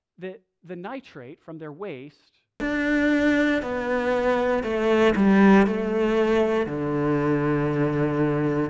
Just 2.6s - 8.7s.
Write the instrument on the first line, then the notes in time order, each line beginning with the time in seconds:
cello
2.60 D4
3.62 B3
4.63 A3
5.15 G3
5.66 A3
6.66 D3